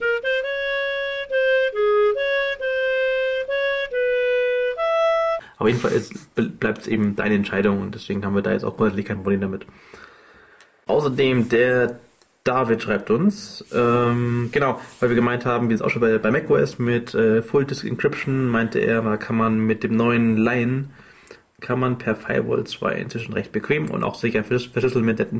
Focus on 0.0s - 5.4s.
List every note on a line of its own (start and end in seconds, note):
0.00 0.22 A#4
0.23 0.43 C5
0.43 1.29 C#5
1.29 1.72 C5
1.72 2.14 G#4
2.14 2.58 C#5
2.59 3.46 C5
3.47 3.91 C#5
3.91 4.76 B4
4.76 5.39 E5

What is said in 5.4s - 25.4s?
Aber jedenfalls bleibt es eben deine Entscheidung und deswegen haben wir da jetzt auch grundsätzlich kein Problem damit. Außerdem der David schreibt uns, ähm, genau, weil wir gemeint haben, wie es auch schon bei, bei macOS mit äh, Full Disk Encryption, meinte er, da kann man mit dem neuen Lion, kann man per Firewall 2 inzwischen recht bequem und auch sicher verschlüs- verschlüsseln mit netten